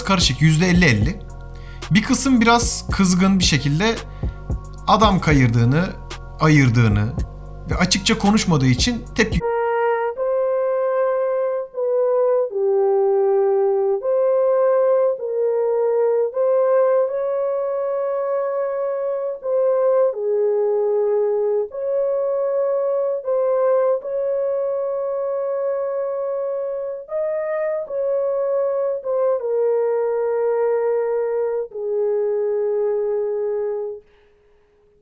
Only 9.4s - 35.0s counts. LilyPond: \new Staff \with { instrumentName = "horn" } { \time 4/4 \tempo 4 = 78 ais'4 c''2 b'4 | g'2 c''4. ais'8~ | ais'4 c''4 cis''2~ | cis''4 c''4 gis'2 |
cis''2 c''4 cis''4~ | cis''2. dis''4 | cis''4. c''8 ais'2~ | ais'4 gis'2. | }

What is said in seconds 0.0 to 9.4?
karışık. %50-50. Bir kısım biraz kızgın bir şekilde adam kayırdığını, ayırdığını ve açıkça konuşmadığı için tepki